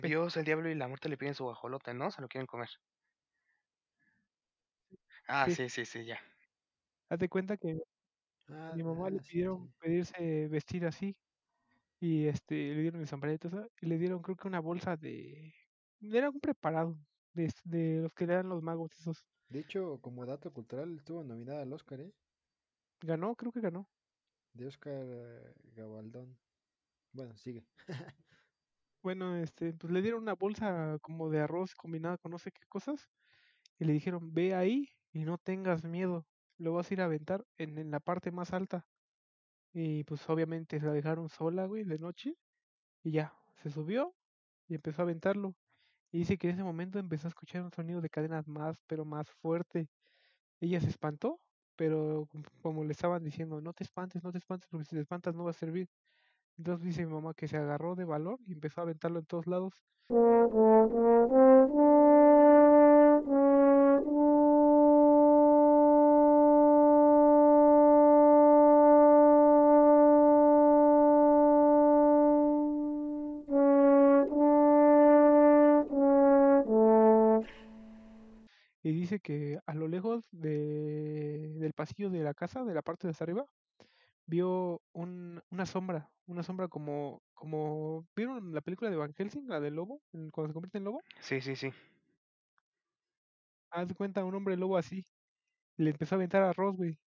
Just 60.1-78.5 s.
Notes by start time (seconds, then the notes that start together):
60.10 A#3
60.50 A3
60.90 A#3
61.28 C4
61.68 D4
63.24 C#4
64.05 D4
73.47 C#4
74.29 D4
75.90 C#4
76.65 A3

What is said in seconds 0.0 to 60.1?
Dios, el diablo y la muerte le piden su guajolote, ¿no? Se lo quieren comer. Ah, Sí. sí, sí, sí, ya. Haz de cuenta que Ah, mi mamá le ah, sí, pidieron sí. pedirse vestir así y este le dieron el sombrero y todo eso, y le dieron creo que una bolsa de era un preparado de, de los que le dan los magos esos. De hecho, como dato cultural, estuvo nominada al Oscar, ¿eh? Ganó, creo que ganó. De Oscar eh, Gabaldón. Bueno, sigue. Bueno, este, pues le dieron una bolsa como de arroz combinada con no sé qué cosas y le dijeron, ve ahí y no tengas miedo, lo vas a ir a aventar en, en la parte más alta. Y pues obviamente se la dejaron sola, güey, de noche y ya, se subió y empezó a aventarlo. Y dice que en ese momento empezó a escuchar un sonido de cadenas más, pero más fuerte. Ella se espantó, pero com- como le estaban diciendo, no te espantes, no te espantes, porque si te espantas no va a servir. Entonces dice mi mamá que se agarró de valor y empezó a aventarlo en todos lados.